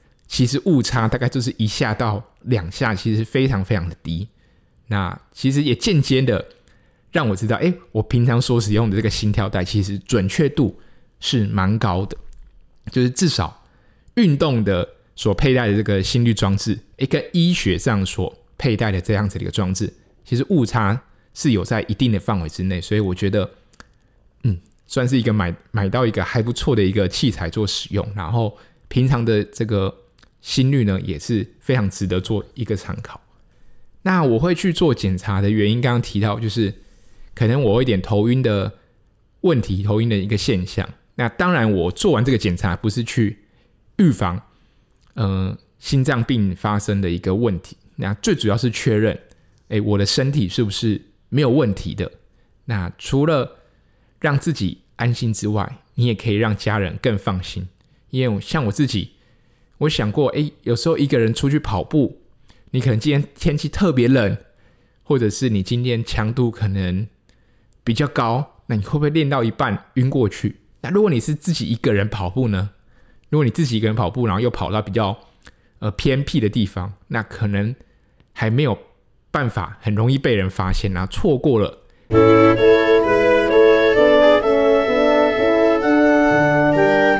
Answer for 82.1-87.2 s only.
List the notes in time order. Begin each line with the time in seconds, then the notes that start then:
82.10 A2 C#4 E4 A4
82.55 A3 E4 A4 C#5
83.02 G#3 B4
83.49 A3 A4 C#5
83.94 B3 D4 D5
84.21 G#4
84.41 A3 C#4 A4 E5
84.87 B3 D4
85.37 C#4 E4
85.80 D4 F#5
86.30 D3
86.73 G3 A#4 G5